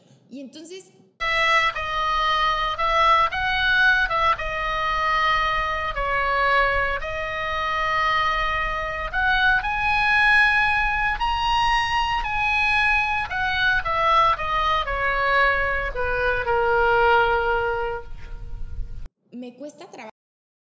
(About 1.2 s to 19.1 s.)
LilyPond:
\new Staff \with { instrumentName = "oboe" } { \time 4/4 \tempo 4 = 114 e''4 dis''2 e''4 | fis''4. e''8 dis''2~ | dis''4 cis''2 dis''4~ | dis''2. fis''4 |
gis''2. ais''4~ | ais''4 gis''2 fis''4 | e''4 dis''4 cis''2 | b'4 ais'2. | }